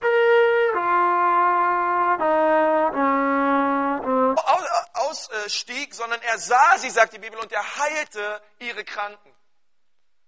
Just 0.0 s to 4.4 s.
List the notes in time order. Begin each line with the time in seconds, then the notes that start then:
0.02 A#4
0.74 F4
2.19 D#4
2.92 C#4
4.03 C4